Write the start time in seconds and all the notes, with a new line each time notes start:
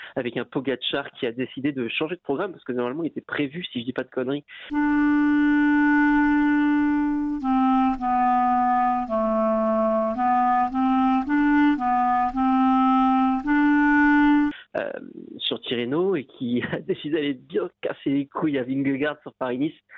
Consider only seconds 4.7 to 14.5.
4.70 D4
7.41 C4
7.98 B3
9.07 A3
10.15 B3
10.70 C4
11.25 D4
11.77 B3
12.33 C4
13.43 D4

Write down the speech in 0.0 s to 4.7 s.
avec un Pogacar qui a décidé de changer de programme parce que normalement il était prévu, si je dis pas de conneries,